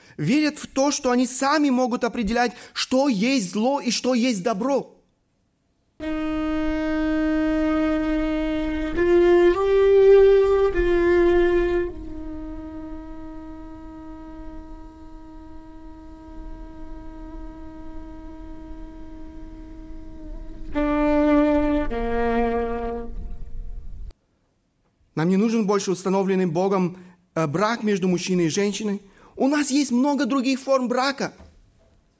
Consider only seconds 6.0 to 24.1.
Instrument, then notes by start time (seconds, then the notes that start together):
viola
6.00 D#4
8.96 F4
9.54 G4
10.74 F4
11.88 D#4
20.74 D4
21.89 A#3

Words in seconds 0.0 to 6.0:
верят в то, что они сами могут определять, что есть зло и что есть добро.